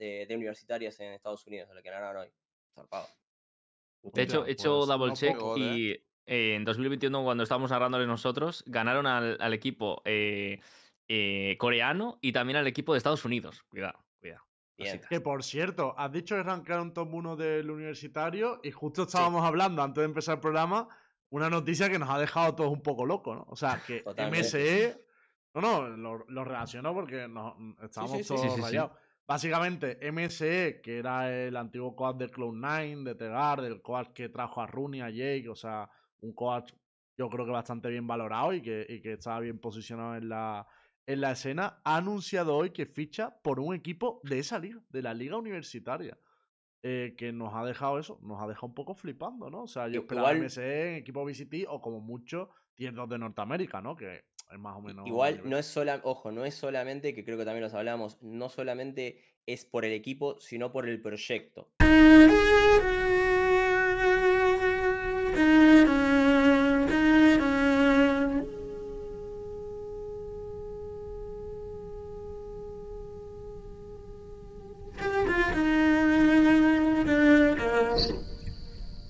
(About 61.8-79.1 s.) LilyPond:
\new Staff \with { instrumentName = "cello" } { \time 4/4 \tempo 4 = 118 dis'4 gis'4 fis'2~ | fis'2. dis'4 | cis'2 dis'4 cis'4~ | cis'4 gis'2.~ |
gis'1~ | gis'1~ | gis'2 g'8 f'8 dis'4~ | dis'2 d'4 ais4 | }